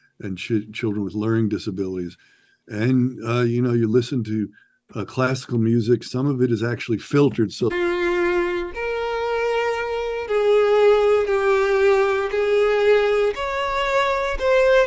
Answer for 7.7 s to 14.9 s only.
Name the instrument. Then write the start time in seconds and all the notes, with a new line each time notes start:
violin
7.70 F4
8.74 A#4
10.27 G#4
11.27 G4
12.31 G#4
13.35 C#5
14.39 C5